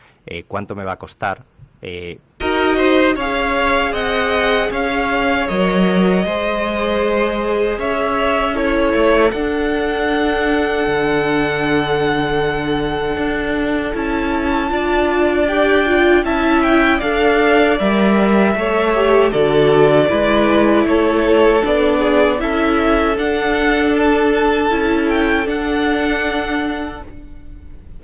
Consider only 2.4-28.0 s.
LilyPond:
<<
  \new Staff \with { instrumentName = "violin" } { \time 4/4 \tempo 4 = 78 dis''4 f''4 fis''4 f''4 | dis''2. e''4 | cis''4 fis''2.~ | fis''2. a''4~ |
a''4 g''4 a''8 g''8 f''4 | e''2 d''2 | cis''4 d''4 e''4 fis''4 | a''4. g''8 fis''2 | }
  \new Staff \with { instrumentName = "violin" } { \time 4/4 ais'8 c''8 cis''4 dis''4 cis''4~ | cis''4 c''2 cis''4 | a'1~ | a'1 |
d''2 e''4 d''4~ | d''4 cis''4 a'4 b'4 | a'4. gis'8 a'2~ | a'1 | }
  \new Staff \with { instrumentName = "viola" } { \time 4/4 fis'4 gis'2. | ais'4 gis'2. | e'4 d'2.~ | d'2. e'4 |
f'4 g'8 f'8 e'4 a'4 | ais'4 a'8 g'8 fis'4 e'4~ | e'4 d'4 e'4 d'4~ | d'4 e'4 d'2 | }
  \new Staff \with { instrumentName = "cello" } { \time 4/4 dis'4 cis'4 c'4 cis'4 | fis4 gis2 cis'4~ | cis'8 a8 d'2 d4~ | d2 d'4 cis'4 |
d'2 cis'4 d'4 | g4 a4 d4 gis4 | a4 b4 cis'4 d'4~ | d'4 cis'4 d'2 | }
>>